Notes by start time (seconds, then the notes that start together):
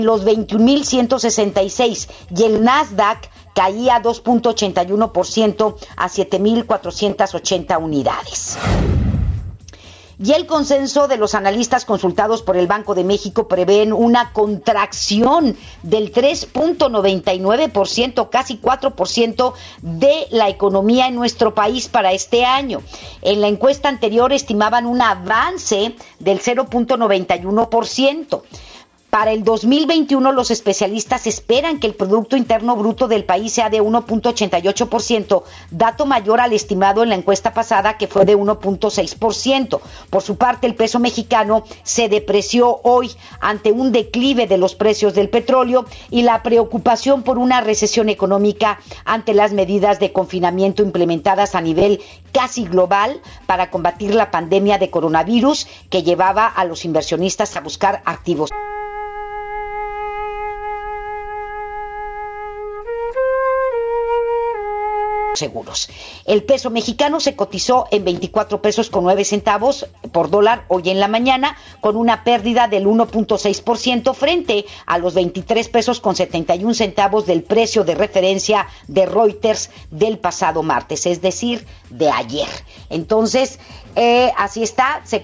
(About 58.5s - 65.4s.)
58.50 G#4
62.84 A#4
63.14 C5
63.70 A#4
64.53 G#4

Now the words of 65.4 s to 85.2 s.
seguros. El peso mexicano se cotizó en 24 pesos con 9 centavos por dólar hoy en la mañana, con una pérdida del 1.6% frente a los 23 pesos con 71 centavos del precio de referencia de Reuters del pasado martes, es decir, de ayer. Entonces, eh, así está, se